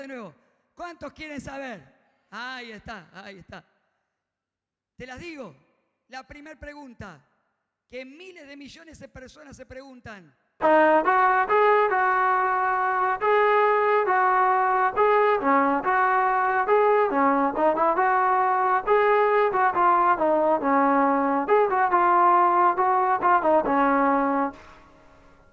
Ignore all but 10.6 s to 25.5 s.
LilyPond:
\new Staff \with { instrumentName = "trombone" } { \time 4/4 \tempo 4 = 138 dis'4 fis'4 gis'4 fis'4~ | fis'2 gis'2 | fis'2 gis'4 cis'4 | fis'2 gis'4 cis'4 |
dis'8 e'8 fis'2 gis'4~ | gis'8 fis'8 f'4 dis'4 cis'4~ | cis'4 gis'8 fis'8 f'2 | fis'4 f'8 dis'8 cis'2 | }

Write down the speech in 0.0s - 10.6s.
de nuevo. ¿Cuántos quieren saber? Ahí está, ahí está. Te las digo. La primera pregunta, que miles de millones de personas se preguntan,